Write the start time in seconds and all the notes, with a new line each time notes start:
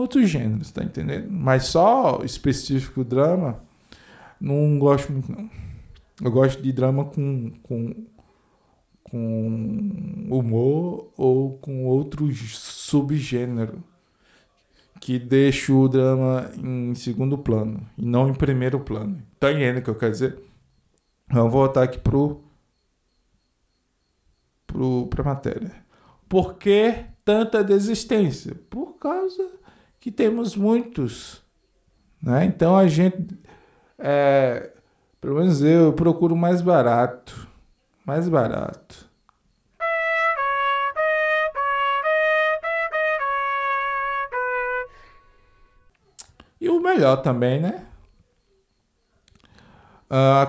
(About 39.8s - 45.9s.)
39.80 E5
40.36 C#5
40.95 D#5
41.54 C#5
42.03 D#5
42.63 E5
42.91 D#5
43.18 C#5
44.32 B4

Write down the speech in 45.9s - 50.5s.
E o melhor também, né? Ah,